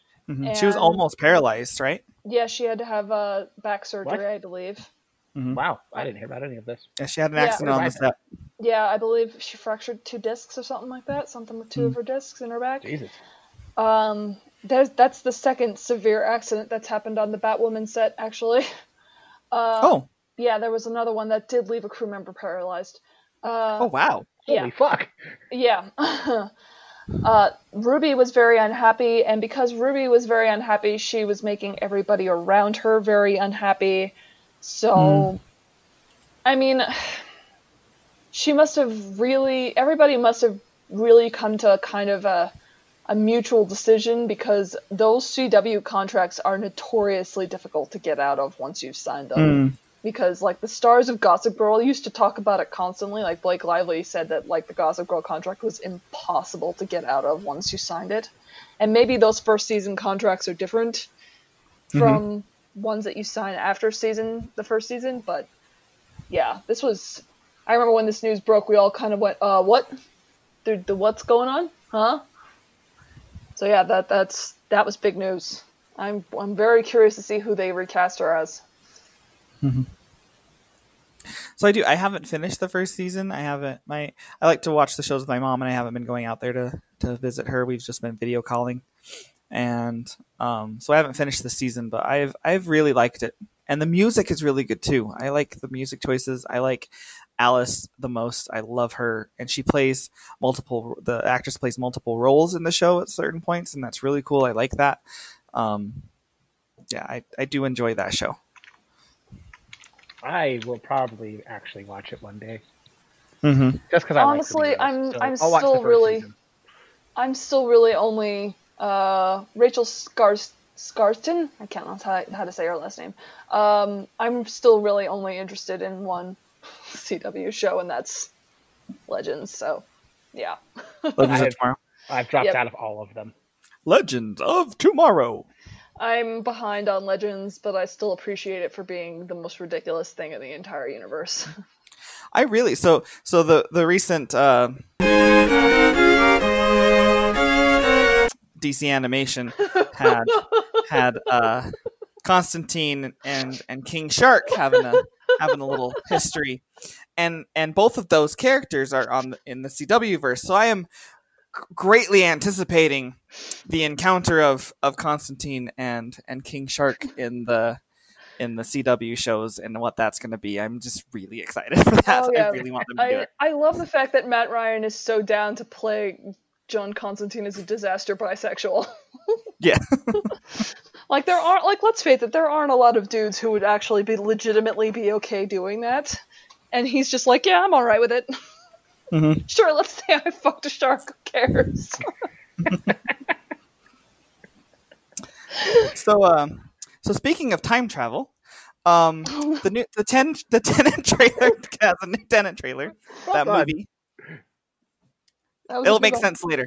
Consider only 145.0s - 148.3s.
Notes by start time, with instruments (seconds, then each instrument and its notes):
145.00 cello G#3, viola D#4, violin C5 G#5
145.46 cello A#3, viola C#4, violin A#4 F#5
145.70 cello C4, viola D#4
145.93 cello C#4, viola F4, violin G#4 F5
146.17 viola G4, violin A#4
146.38 cello G#3, viola G#4, violin C5 D#5
147.33 cello C#4, violin C#5 F5
147.81 cello C4, viola A#4, violin F#5
148.05 cello A#3